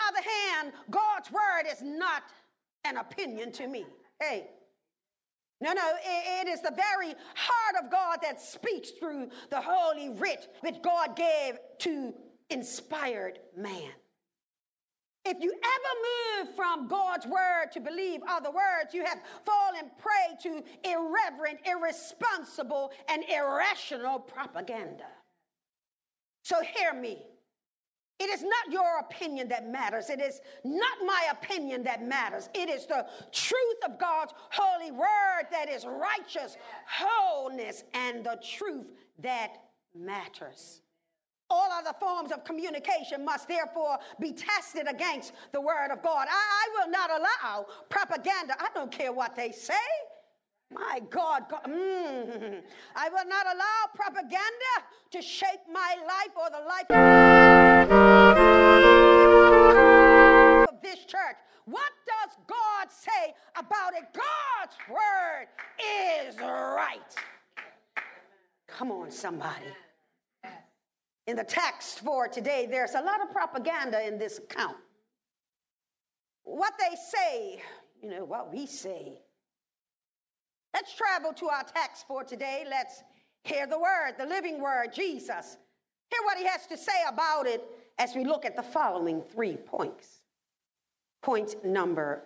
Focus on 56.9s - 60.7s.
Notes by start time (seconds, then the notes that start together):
56.90 F3 C4 A4 F5
57.86 G3 G4 A#4 D#5
58.34 A3 F4 C5
58.80 A#3 D5
59.29 A#4
59.50 A4
59.73 E4 G4 C5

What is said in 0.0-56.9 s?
other hand, God's word is not an opinion to me. Hey, no, no, it is the very heart of God that speaks through the holy writ which God gave to inspired man. If you ever move from God's word to believe other words, you have fallen prey to irreverent, irresponsible, and irrational propaganda. So hear me. It is not your opinion that matters. It is not my opinion that matters. It is the truth of God's holy word that is righteous, wholeness, and the truth that matters. All other forms of communication must therefore be tested against the word of God. I, I will not allow propaganda. I don't care what they say. My God, God mm, I will not allow propaganda to shape my life or the life